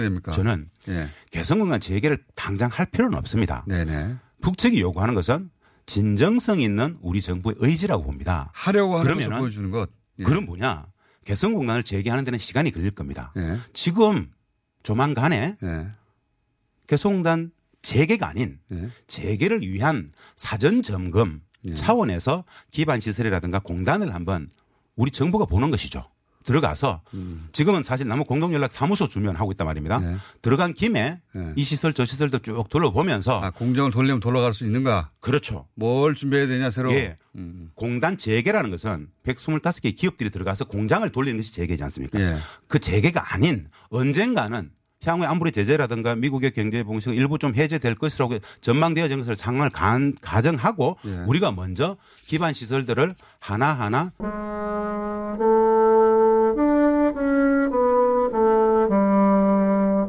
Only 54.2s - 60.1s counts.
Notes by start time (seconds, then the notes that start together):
54.20 G#3
55.37 A3
56.54 D4
57.14 C#4
57.70 B3
58.32 A3
58.88 G3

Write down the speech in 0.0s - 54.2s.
됩니까? 저는 예. 개성공단 재개를 당장 할 필요는 없습니다. 네네. 북측이 요구하는 것은 진정성 있는 우리 정부의 의지라고 봅니다. 하려고 그러면은 보여주는 것. 예. 그럼 뭐냐? 개성공단을 재개하는 데는 시간이 걸릴 겁니다. 예. 지금 조만간에 예. 개성공단 재개가 아닌 예. 재개를 위한 사전 점검 차원에서 기반 시설이라든가 공단을 한번 우리 정부가 보는 것이죠. 들어가서 음. 지금은 사실 남북 공동연락 사무소 주면 하고 있단 말입니다. 예. 들어간 김에 예. 이 시설 저 시설도 쭉 둘러보면서 아, 공정을 돌려면 돌아갈 수 있는가? 그렇죠. 뭘 준비해야 되냐 새로. 예. 음. 공단 재개라는 것은 125개 기업들이 들어가서 공장을 돌리는 것이 재개지 않습니까? 예. 그 재개가 아닌 언젠가는 향후에 안보리 제재라든가 미국의 경제 봉쇄가 일부 좀 해제될 것이라고 전망되어진 것을 상황을 간- 가정하고 예. 우리가 먼저 기반 시설들을 하나하나